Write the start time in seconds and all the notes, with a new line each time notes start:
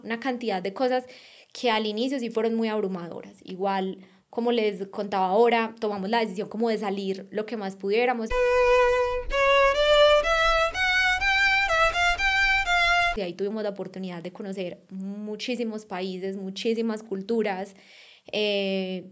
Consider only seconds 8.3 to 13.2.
8.30 B4
9.31 C#5
9.74 D5
10.23 E5
10.74 F#5
11.19 G5
11.68 E5
11.93 F5
12.18 G5
12.65 F5